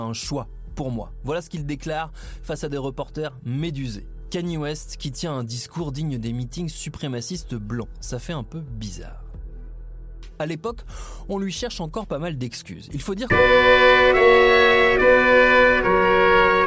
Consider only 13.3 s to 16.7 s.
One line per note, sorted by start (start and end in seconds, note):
13.30 14.15 B3
13.30 16.66 F#4
13.30 14.15 B4
13.30 14.13 D5
14.13 14.99 A#3
14.13 14.99 C#5
14.13 14.97 E5
14.98 15.84 B3
14.98 15.83 B4
14.98 15.82 D5
15.83 16.66 F#3
15.83 16.66 A#4
15.83 16.66 C#5